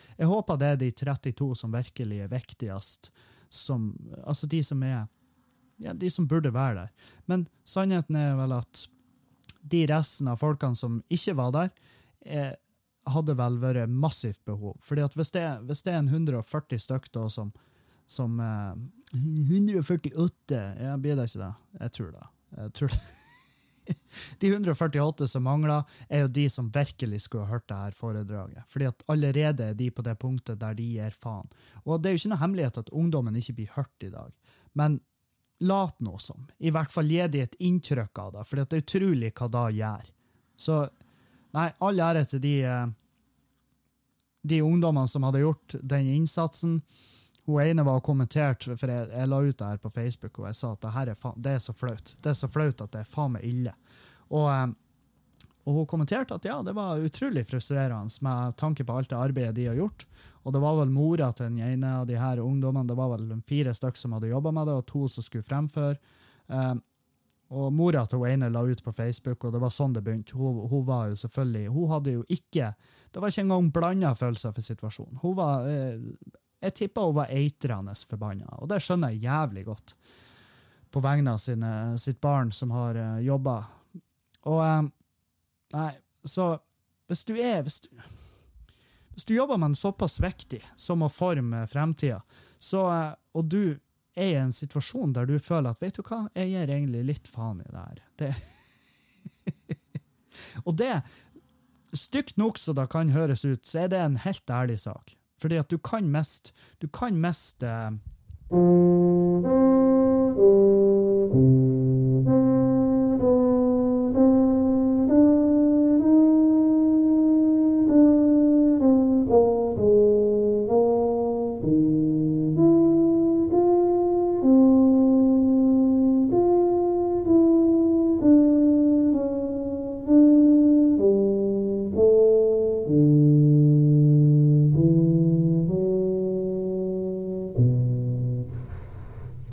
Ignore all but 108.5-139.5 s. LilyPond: \new Staff \with { instrumentName = "tuba" } { \time 4/4 \tempo 4 = 64 f4 c'4 g4 c4 | c'4 b4 c'4 d'4 | dis'2 d'4 c'8 ais8 | gis4 ais4 dis4 e'4 |
f'4 c'2 f'4 | e'4 d'4 cis'4 d'4 | g4 a4 d2 | e4 fis2 b,4 | }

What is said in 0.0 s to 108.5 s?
Jeg håper det er de 32 som virkelig er viktigst. Som, altså de som er ja, de som burde være der. Men sannheten er vel at de resten av folkene som ikke var der, eh, hadde vel vært massivt behov. Fordi at hvis det, hvis det er en 140 stykk som, som eh, 148 Ja, blir det ikke det? Jeg tror det. Jeg tror det. De 148 som mangler, er jo de som virkelig skulle ha hørt det her foredraget. Fordi at allerede er de på det punktet der de gir faen. Og det er jo ikke noe hemmelighet at ungdommen ikke blir hørt i dag. Men lat nå som. I hvert fall gi de et inntrykk av det, for det er utrolig hva da gjør. Så nei, all ære til de, eh, de ungdommene som hadde gjort den innsatsen. Hun ene var kommentert, for jeg, jeg la ut det her på Facebook, og jeg sa at det her er, faen, det er så flaut. Det er så flaut at det er faen meg ille. Og, eh, og hun kommenterte at ja, det var utrolig frustrerende med tanke på alt det arbeidet de har gjort. Og det var vel mora til den ene av de her ungdommene, det var vel fire stykker som hadde jobba med det, og to som skulle fremføre. Um, og mora til hun ene la ut på Facebook, og det var sånn det begynte. Hun, hun var jo selvfølgelig, hun hadde jo ikke Det var ikke engang blanda følelser for situasjonen. Hun var, eh, Jeg tippa hun var eitrende forbanna, og det skjønner jeg jævlig godt. På vegne av sine, sitt barn som har uh, jobba. Og um, Nei, så hvis du er hvis du, hvis du jobber med en såpass viktig som å forme fremtida, så, uh, og du er i en situasjon der du føler at vet du hva, jeg gir egentlig litt faen i det her. Det. og det, stygt nok så det kan høres ut, så er det en helt ærlig sak. Fordi at du kan mest Du kan mest eh,